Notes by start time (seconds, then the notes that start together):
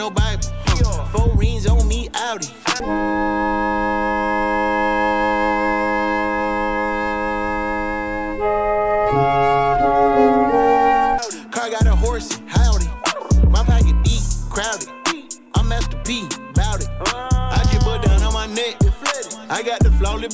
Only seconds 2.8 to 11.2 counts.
2.80 G#3 D#4 C5 G#5
8.36 G#4 D#5
9.06 C#3 C#5
9.12 F5
9.77 C#4 G#4
10.13 C4
10.48 A#3 A#4 G5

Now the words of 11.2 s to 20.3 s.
Car got a horse, howdy. My pocket deep, crowded. I'm Master P, bout it. I just put down on my neck. I got the flawless